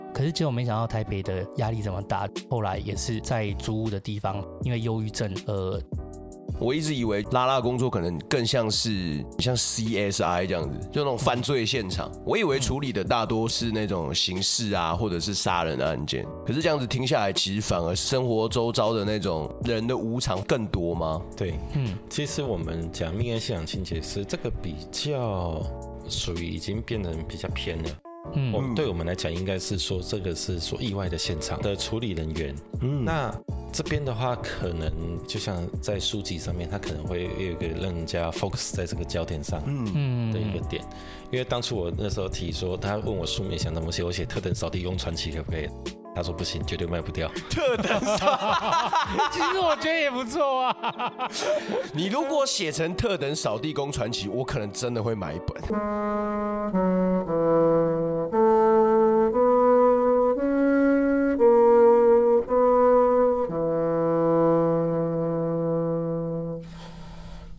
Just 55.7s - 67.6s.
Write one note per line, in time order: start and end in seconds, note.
55.70 56.72 G#3
56.72 57.23 F#3
57.25 58.28 E3
58.31 59.31 A3
59.31 60.35 B3
60.35 61.38 C#4
61.38 62.41 A#3
62.47 63.48 B3
63.48 66.59 E3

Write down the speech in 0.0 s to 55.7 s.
可是结果没想到台北的压力这么大，后来也是在租屋的地方，因为忧郁症而。我一直以为拉拉工作可能更像是像 CSI 这样子，就那种犯罪现场。我以为处理的大多是那种刑事啊，或者是杀人的案件。可是这样子听下来，其实反而生活周遭的那种人的无常更多吗？对，嗯，其实我们讲命案现场清洁师，这个比较属于已经变得比较偏了。嗯，我们对我们来讲，应该是说这个是说意外的现场的处理人员。嗯，那。这边的话，可能 就像在书籍上面，他可能会有一个让人家 focus 在这个焦点上，嗯的一个点。因为当初我那时候提说，他问我书面想怎么写，我写特等扫地工传奇可不可以？他说不行，绝对卖不掉。特等扫，其实我觉得也不错啊。你如果写成特等扫地工传奇，我可能真的会买一本。